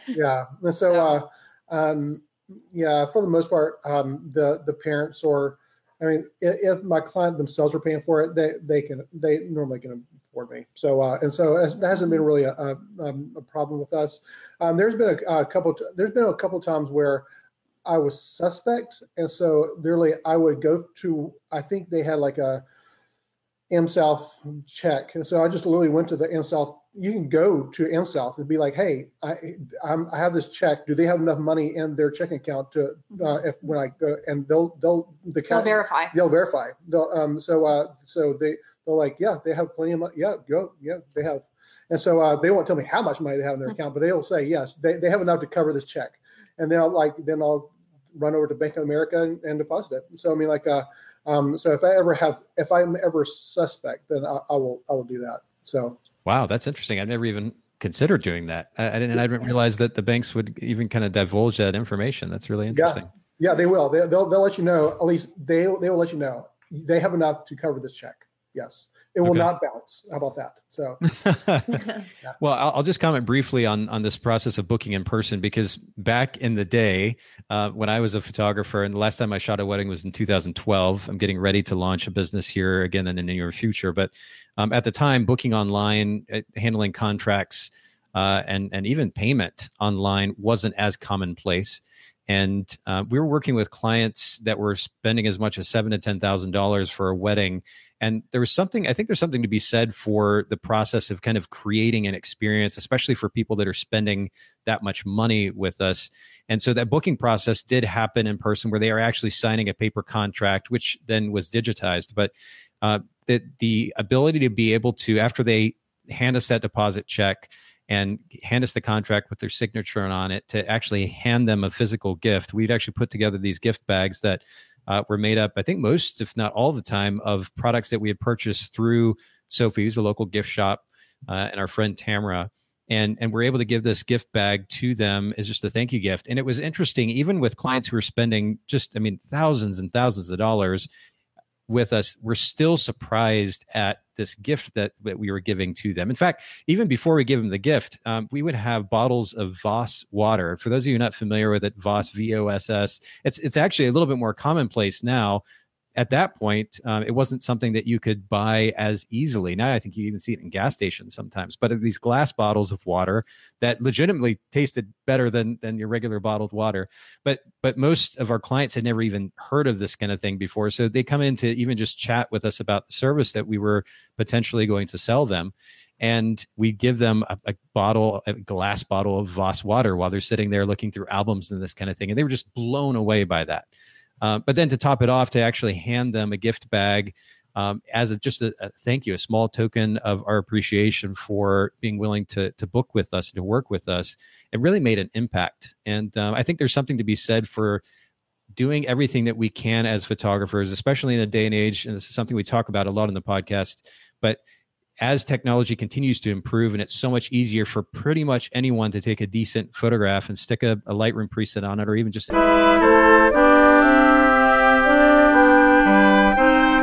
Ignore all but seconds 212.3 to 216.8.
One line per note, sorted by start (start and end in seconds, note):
212.30 212.80 G#3
212.30 213.31 E4
212.30 212.80 B4
212.30 212.82 E5
212.80 213.30 A3
212.80 213.30 A4
212.80 213.31 C5
213.31 213.82 B3
213.31 214.33 D4
213.31 215.85 G4
213.31 213.81 D5
213.81 215.31 C4
213.81 214.82 E5
214.34 214.84 C4
214.84 216.36 D4
214.84 215.34 D5
215.31 215.82 B3
215.31 216.82 G5
215.84 216.35 G3
215.84 216.35 B4
216.36 216.82 C4
216.36 216.82 D#4
216.36 216.82 C5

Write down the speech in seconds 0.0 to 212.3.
yeah. And so, So- uh, um, yeah, for the most part, um, the the parents or, I mean, if, if my client themselves are paying for it, they they can they normally can afford me. So uh, and so it hasn't been really a, a, um, a problem with us. Um, there's been a, a couple. There's been a couple times where I was suspect, and so literally I would go to. I think they had like a AmSouth check, and so I just literally went to the AmSouth. You can go to AmSouth and be like, "Hey, I I'm, I have this check. Do they have enough money in their checking account to uh, if when I go?" And they'll they'll the They'll verify. they'll verify. They'll um so uh so they they're like, yeah, they have plenty of money. Yeah, go yeah, they have. And so uh, they won't tell me how much money they have in their account, but they'll say yes, they, they have enough to cover this check. And then I'll like then I'll run over to Bank of America and, and deposit it. So I mean like uh um so if I ever have if I'm ever suspect, then I, I will I will do that. So Wow, that's interesting. I've never even considered doing that. I, I didn't. And I didn't realize that the banks would even kind of divulge that information. That's really interesting. yeah, they will. They, they'll they'll let you know. At least they they will let you know they have enough to cover this check. Yes, it will Okay. not bounce. How about that? So well, I'll, I'll just comment briefly on on this process of booking in person because back in the day, uh, when I was a photographer, and the last time I shot a wedding was in 2012. I'm getting ready to launch a business here again in the near future, but um, at the time, booking online, uh, handling contracts, uh, and and even payment online wasn't as commonplace. And uh, we were working with clients that were spending as much as seven to ten thousand dollars for a wedding, and there was something. I think there's something to be said for the process of kind of creating an experience, especially for people that are spending that much money with us. And so that booking process did happen in person, where they are actually signing a paper contract, which then was digitized. But uh, the the ability to be able to after they hand us that deposit check and hand us the contract with their signature on it to actually hand them a physical gift. We'd actually put together these gift bags that uh, were made up, I think most, if not all the time, of products that we had purchased through Sophie's, a local gift shop, uh, and our friend Tamara. And, and we're able to give this gift bag to them as just a thank you gift. And it was interesting, even with clients who are spending just, I mean, thousands and thousands of dollars with us, we're still surprised at this gift that, that we were giving to them. In fact, even before we give them the gift, um, we would have bottles of Voss water. For those of you not familiar with it, Voss, V O S S, it's, it's actually a little bit more commonplace now. At that point, um, it wasn't something that you could buy as easily. Now I think you even see it in gas stations sometimes. But these glass bottles of water that legitimately tasted better than than your regular bottled water. But but most of our clients had never even heard of this kind of thing before, so they come in to even just chat with us about the service that we were potentially going to sell them. And we give them a, a bottle, a glass bottle of Voss water while they're sitting there looking through albums and this kind of thing. And they were just blown away by that. Uh, but then to top it off, to actually hand them a gift bag um, as a, just a, a, thank you, a small token of our appreciation for being willing to to book with us to work with us. It really made an impact, and um, I think there's something to be said for doing everything that we can as photographers, especially in a day and age. And this is something we talk about a lot in the podcast. But as technology continues to improve and it's so much easier for pretty much anyone to take a decent photograph and stick a, a lightroom preset on it or even just